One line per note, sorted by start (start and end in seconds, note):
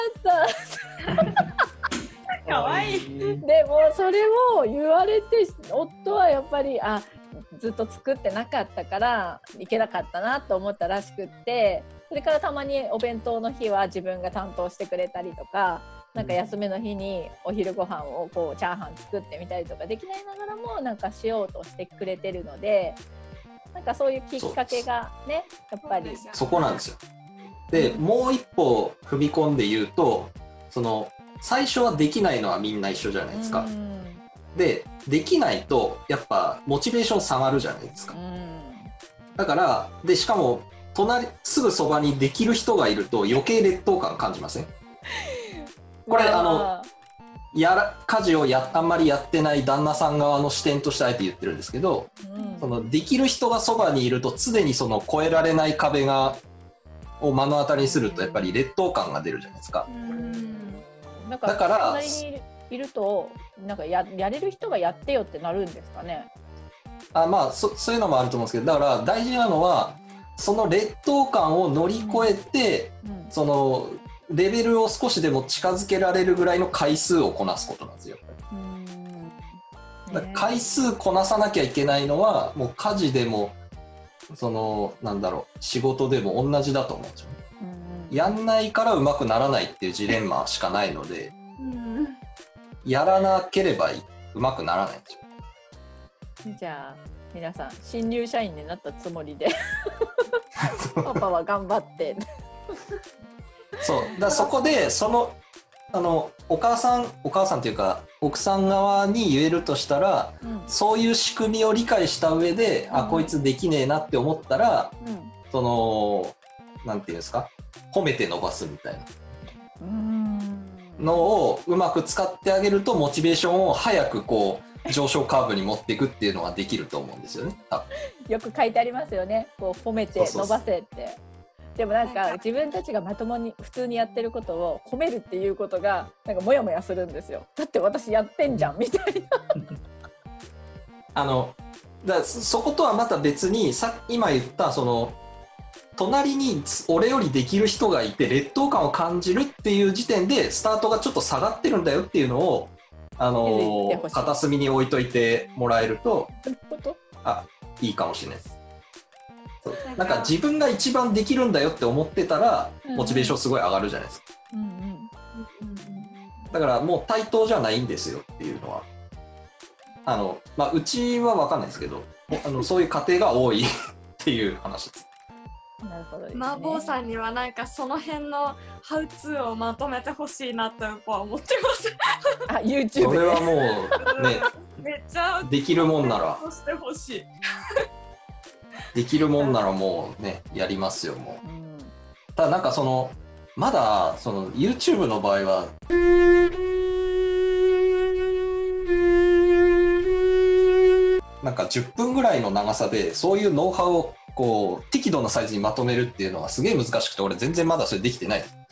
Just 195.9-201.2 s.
195.90 196.49 F4
196.53 198.86 F#4
198.86 200.03 F4
200.03 201.19 F#4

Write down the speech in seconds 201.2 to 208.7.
なんか10分ぐらいの長さで、そういうノウハウをこう、適度なサイズにまとめるっていうのがすげえ難しくて、俺全然まだそれできてない。